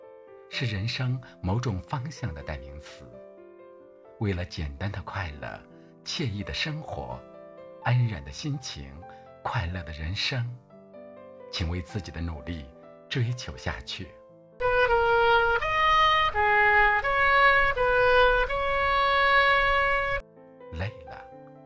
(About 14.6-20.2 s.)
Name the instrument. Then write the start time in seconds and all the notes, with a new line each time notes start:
oboe
14.60 B4
14.88 A#4
15.60 D#5
16.34 G#4
17.03 C#5
17.76 B4
18.48 C#5